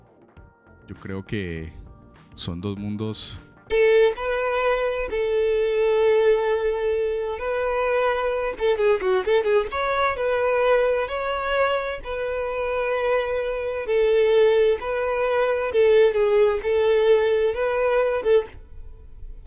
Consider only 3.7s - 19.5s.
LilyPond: \new Staff \with { instrumentName = "violin" } { \time 4/4 \tempo 4 = 130 a'4 b'2 a'4~ | a'1 | b'2~ b'8 a'8 gis'8 fis'8 | a'8 gis'8 cis''4 b'2 |
cis''2 b'2~ | b'2 a'2 | b'2 a'4 gis'4 | a'2 b'4. a'8 | }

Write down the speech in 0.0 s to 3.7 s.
Yo creo que son dos mundos